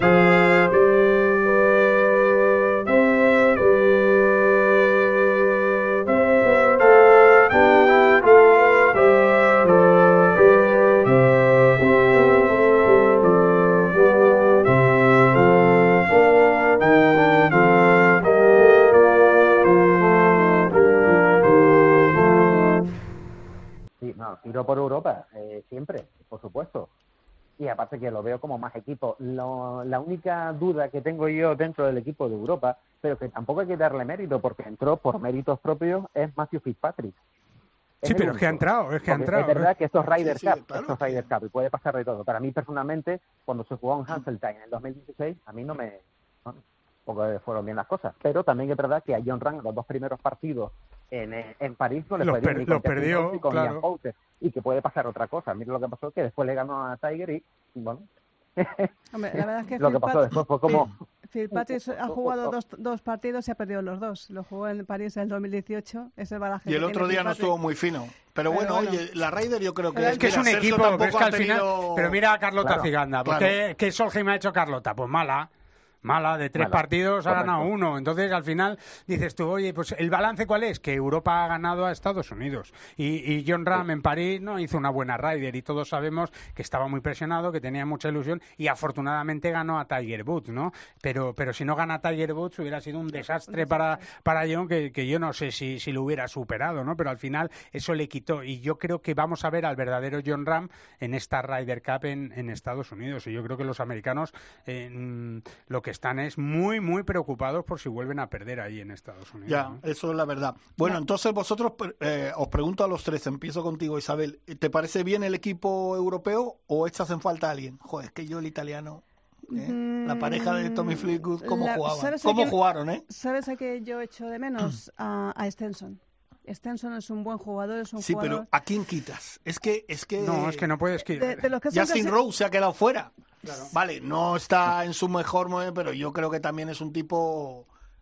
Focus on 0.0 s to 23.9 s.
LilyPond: <<
  \new Staff \with { instrumentName = "trumpet" } { \time 4/4 \tempo 4 = 84 f''4 d''2. | e''4 d''2.~ | d''8 e''4 f''4 g''4 f''8~ | f''8 e''4 d''2 e''8~ |
e''2~ e''8 d''4.~ | d''8 e''4 f''2 g''8~ | g''8 f''4 dis''4 d''4 c''8~ | c''4 ais'4 c''2 | }
  \new Staff \with { instrumentName = "horn" } { \time 4/4 c''2 b'2 | c''4 b'2.~ | b'8 c''2 g'4 a'8 | b'8 c''2 b'4 c''8~ |
c''8 g'4 a'2 g'8~ | g'4. a'4 ais'4.~ | ais'8 a'4 g'4 f'4.~ | f'8 dis'8 d'4 g'4 f'8 dis'8 | }
  \new Staff \with { instrumentName = "trombone" } { \time 4/4 gis'4 g'2.~ | g'1~ | g'4. a'4 d'8 e'8 f'8~ | f'8 g'4 a'4 g'4.~ |
g'8 c'2. b8~ | b8 c'2 d'4 dis'8 | d'8 c'4 ais2~ ais8 | a4 ais2 a4 | }
  \new Staff \with { instrumentName = "tuba" } { \time 4/4 f4 g2. | c'4 g2.~ | g8 c'8 b8 a4 b4 a8~ | a8 g4 f4 g4 c8~ |
c8 c'8 b8 a8 g8 f4 g8~ | g8 c4 f4 ais4 dis8~ | dis8 f4 g8 a8 ais4 f8~ | f4 g8 f8 dis4 f4 | }
>>